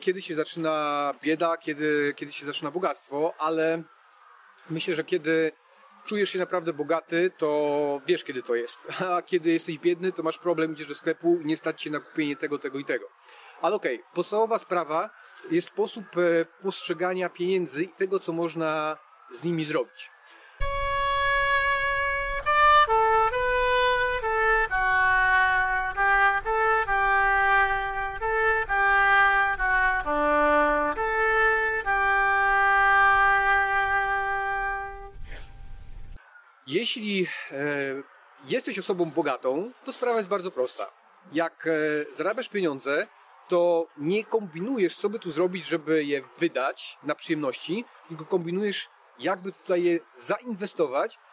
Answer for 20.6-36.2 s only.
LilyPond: \new Staff \with { instrumentName = "oboe" } { \time 4/4 \tempo 4 = 132 cis''1 | d''4 a'4 b'2 | a'4 fis'2~ fis'8. g'16~ | g'8. a'4 g'2~ g'16~ |
g'8. a'4 g'2 fis'16~ | fis'8. d'2 a'4~ a'16~ | a'8. g'2.~ g'16~ | g'1 | }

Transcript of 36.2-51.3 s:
Jeśli e, jesteś osobą bogatą, to sprawa jest bardzo prosta. Jak e, zarabiasz pieniądze, to nie kombinujesz, co by tu zrobić, żeby je wydać na przyjemności, tylko kombinujesz, jakby tutaj je zainwestować,